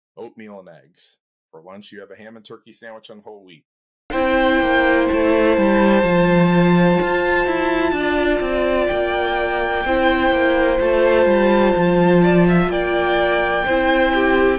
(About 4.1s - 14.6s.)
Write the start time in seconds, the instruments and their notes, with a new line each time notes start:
4.10 cello C4, viola E4, violin C5 G5
4.60 cello A#3
5.07 cello A3, violin A5
5.57 cello G3
6.03 cello F3, viola F4
7.01 cello F4
7.46 cello E4
7.92 cello D4, violin D5
8.40 cello C4
8.87 cello A#3, violin G5
9.85 cello C4, viola E4, violin C5
10.31 cello A#3
10.79 cello A3, viola F4, violin A5
11.25 cello G3
11.76 cello F3
12.23 violin D5
12.47 violin E5
12.68 cello A#3, violin D5 G5
13.65 cello C4, viola E4, violin C5
14.14 violin G4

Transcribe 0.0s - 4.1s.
oatmeal and eggs. For lunch, you have a ham and turkey sandwich on whole wheat.